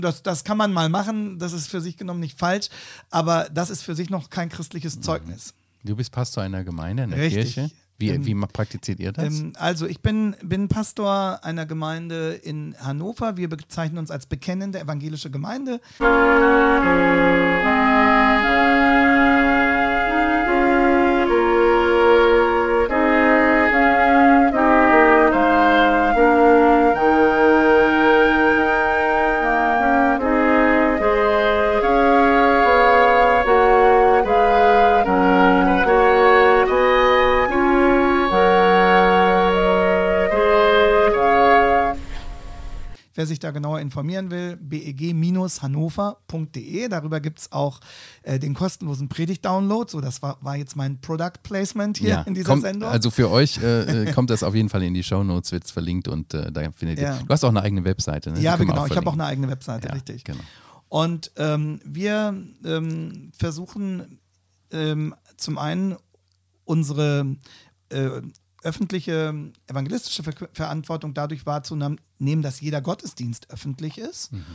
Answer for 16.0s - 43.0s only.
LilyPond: <<
  \new Staff \with { instrumentName = "flute" } { \time 4/4 \tempo 4 = 74 cis''2 dis''4 f''4~ | f''2~ f''8 cis''4.~ | cis''8 dis''4 f''4 dis''4 f''8~ | f''4. g''2~ g''8~ |
g''4. dis''2 f''8~ | f''4. fis''4 f''4 fis''8~ | fis''4. gis''2 fis''8~ | fis''4 dis''2 f''4 | }
  \new Staff \with { instrumentName = "oboe" } { \time 4/4 f'8 fis'8 gis'2.~ | gis'2~ gis'8 ais'4.~ | ais'8 gis'2 g'4 c''8~ | c''8 ais'2.~ ais'8~ |
ais'4. gis'4 c''4 cis''8~ | cis''2~ cis''8 b'4 ais'8~ | ais'16 b'16 cis''4 dis''4 cis''4.~ | cis''2 c''4 cis''4 | }
  \new Staff \with { instrumentName = "clarinet" } { \time 4/4 cis'2 c'4 cis'4~ | cis'4 dis'8 f'2~ f'8~ | f'8 dis'4 cis'4 dis'4.~ | dis'8 d'4 dis'2~ dis'8~ |
dis'8 ais4 dis'4 gis'4.~ | gis'4. fis'4 gis'4 cis'8~ | cis'8 fis'2 f'4 ais'8~ | ais'2 gis'2 | }
  \new Staff \with { instrumentName = "bassoon" } { \time 4/4 ais4 f4 gis4 cis4~ | cis4. cis'4 ais4.~ | ais8 c'4 cis'4 c'8 ais8 gis8~ | gis8 ais4 dis2 dis'8~ |
dis'4 cis'8 c'4 gis4 cis'8~ | cis'8 b4 ais4 gis4 fis8~ | fis8 ais4 b4 cis'4 fis8~ | fis2 gis4 cis4 | }
>>